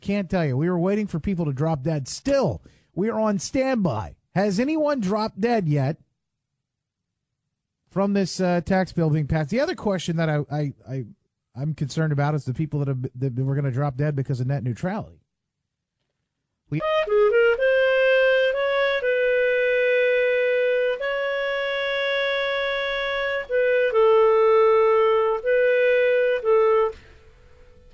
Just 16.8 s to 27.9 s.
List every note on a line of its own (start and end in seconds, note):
16.80 17.05 D#5
17.06 17.30 G#4
17.30 17.55 A#4
17.58 18.53 C5
18.53 19.02 C#5
19.02 20.98 B4
20.99 23.45 C#5
23.49 23.92 B4
23.92 25.40 A4
25.43 26.41 B4
26.42 26.91 A4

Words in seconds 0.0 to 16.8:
can't tell you. We were waiting for people to drop dead. Still, we are on standby. Has anyone dropped dead yet from this uh, tax bill being passed? The other question that I, I, I I'm concerned about is the people that have that were going to drop dead because of net neutrality. We